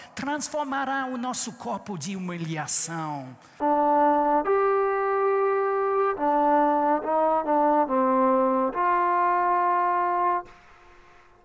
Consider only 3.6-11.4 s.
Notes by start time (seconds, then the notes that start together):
3.60 D4
4.44 G4
6.16 D4
7.02 D#4
7.45 D4
7.87 C4
8.73 F4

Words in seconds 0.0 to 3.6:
transformará o nosso corpo de humilhação.